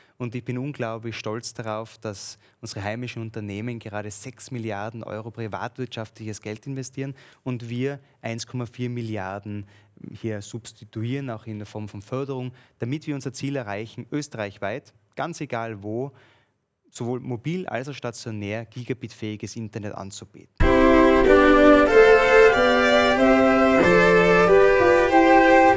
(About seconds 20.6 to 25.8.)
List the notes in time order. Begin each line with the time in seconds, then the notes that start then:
20.60 C4 E4 G4 C5
21.25 B3 D4 D5
21.86 A4 C5 F5
21.92 A3
22.49 B3 G4 D5
23.16 C4 C5 E5
23.80 F3 A4 D5
24.47 G4 B4
24.79 F4
25.09 E4 C5 G5